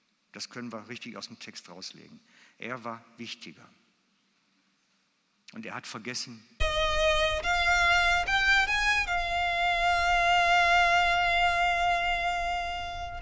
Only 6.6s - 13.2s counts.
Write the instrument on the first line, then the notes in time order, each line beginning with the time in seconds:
violin
6.60 D#5
7.43 F5
8.27 G5
8.67 G#5
9.06 F5